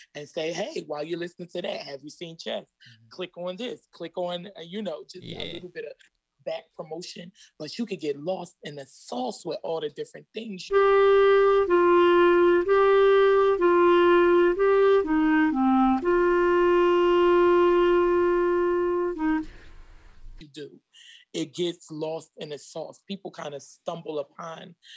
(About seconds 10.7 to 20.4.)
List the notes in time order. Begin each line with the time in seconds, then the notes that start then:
10.70 G4
11.67 F4
12.65 G4
13.58 F4
14.55 G4
15.04 D#4
15.51 C4
16.01 F4
19.15 D#4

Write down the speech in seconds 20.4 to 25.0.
you do. It gets lost in the sauce. People kind of stumble upon